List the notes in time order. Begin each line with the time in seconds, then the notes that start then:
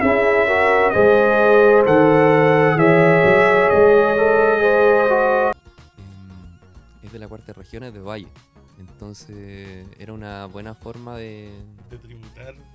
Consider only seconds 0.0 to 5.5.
0.00 C#4 E4 G#4 E5
0.46 F#4 A#4
0.90 G#3 G#4 C5 D#5
1.85 D#3 A4 F#5
2.75 E3 G#4 C#5 E5
3.24 F#3
3.69 G#3 D#5
4.17 A4
4.59 G#4 C5
5.08 F#4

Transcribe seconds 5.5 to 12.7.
em, es de la cuarta región, es de Valle. Entonces era una buena forma de, De tributar.